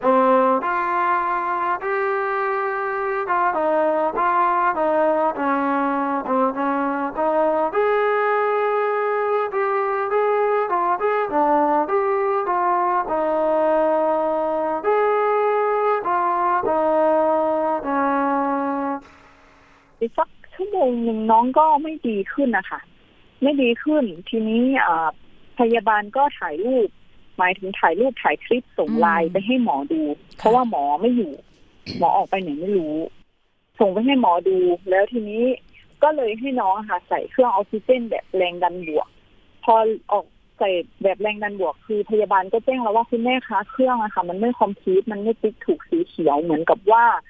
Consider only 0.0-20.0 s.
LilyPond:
\new Staff \with { instrumentName = "trombone" } { \time 4/4 \tempo 4 = 101 c'4 f'2 g'4~ | g'4. f'8 dis'4 f'4 | dis'4 cis'4. c'8 cis'4 | dis'4 gis'2. |
g'4 gis'4 f'8 gis'8 d'4 | g'4 f'4 dis'2~ | dis'4 gis'2 f'4 | dis'2 cis'2 | }